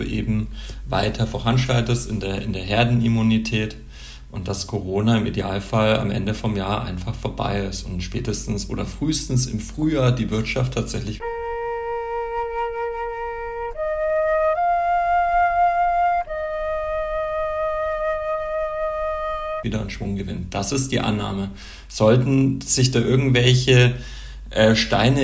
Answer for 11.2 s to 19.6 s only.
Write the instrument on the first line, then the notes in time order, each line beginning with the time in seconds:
flute
11.20 A#4
13.74 D#5
14.55 F5
16.26 D#5